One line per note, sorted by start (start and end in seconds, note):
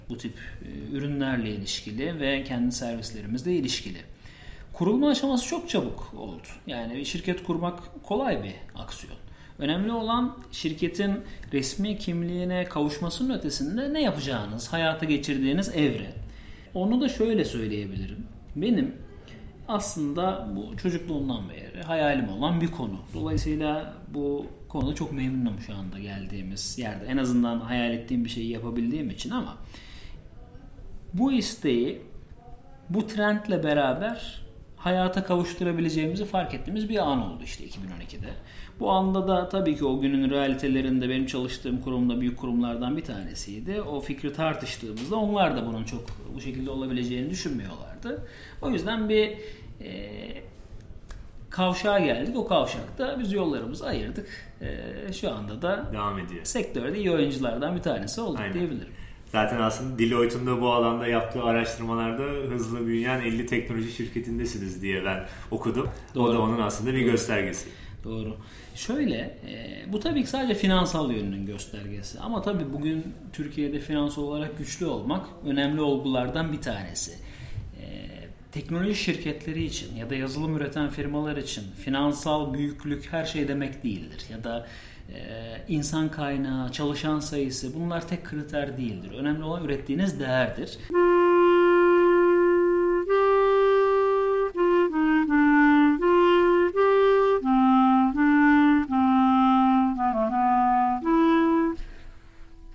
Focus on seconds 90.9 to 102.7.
90.90 93.06 F4
93.06 94.50 G4
94.54 94.89 F4
94.89 95.25 D#4
95.26 95.98 D4
95.98 96.70 F4
96.73 97.41 G4
97.41 98.13 C4
98.13 98.85 D4
98.88 99.95 C4
99.95 100.12 B3
100.12 100.29 A3
100.29 101.01 B3
101.01 101.74 E4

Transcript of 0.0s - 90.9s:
Bu tip e, ürünlerle ilişkili ve kendi servislerimizle ilişkili. Kurulma aşaması çok çabuk oldu. Yani bir şirket kurmak kolay bir aksiyon. Önemli olan şirketin resmi kimliğine kavuşmasının ötesinde ne yapacağınız, hayata geçirdiğiniz evre. Onu da şöyle söyleyebilirim. Benim aslında bu çocukluğumdan beri hayalim olan bir konu. Dolayısıyla bu konuda çok memnunum şu anda geldiğimiz yerde. En azından hayal ettiğim bir şeyi yapabildiğim için ama bu isteği bu trendle beraber hayata kavuşturabileceğimizi fark ettiğimiz bir an oldu işte 2012'de. Bu anda da tabii ki o günün realitelerinde benim çalıştığım kurumda büyük kurumlardan bir tanesiydi. O fikri tartıştığımızda onlar da bunun çok bu şekilde olabileceğini düşünmüyorlardı. O yüzden bir e, kavşağa geldik. O kavşakta biz yollarımızı ayırdık. E, şu anda da Devam ediyor. sektörde iyi oyunculardan bir tanesi olduk Aynen. diyebilirim. Zaten aslında Deloitte'un da bu alanda yaptığı araştırmalarda hızlı büyüyen 50 teknoloji şirketindesiniz diye ben okudum. O Doğru. da onun aslında bir göstergesi. Doğru. Şöyle, e, bu tabii ki sadece finansal yönünün göstergesi. Ama tabii bugün Türkiye'de finansal olarak güçlü olmak önemli olgulardan bir tanesi. E, teknoloji şirketleri için ya da yazılım üreten firmalar için finansal büyüklük her şey demek değildir. Ya da insan kaynağı, çalışan sayısı bunlar tek kriter değildir. Önemli olan ürettiğiniz değerdir.